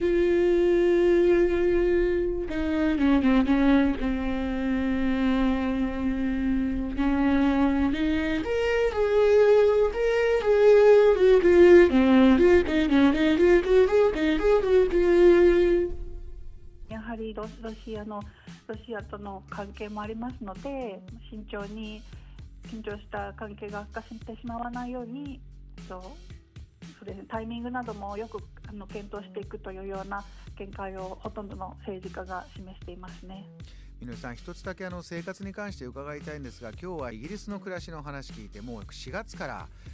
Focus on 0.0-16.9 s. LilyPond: \new Staff \with { instrumentName = "viola" } { \time 4/4 \tempo 4 = 121 f'1~ | f'4 dis'4 cis'8 c'8 cis'4 | c'1~ | c'2 cis'2 |
dis'4 ais'4 gis'2 | ais'4 gis'4. fis'8 f'4 | c'4 f'8 dis'8 cis'8 dis'8 f'8 fis'8 | gis'8 dis'8 gis'8 fis'8 f'2 | }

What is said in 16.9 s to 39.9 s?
やはりロシアのロシアとの関係もありますので慎重に緊張した関係が悪化してしまわないようにそう。それタイミングなどもよくあの検討していくというような見解をほとんどの政治家が示していますね。みのさん一つだけあの生活に関して伺いたいんですが今日はイギリスの暮らしの話聞いてもう4月から、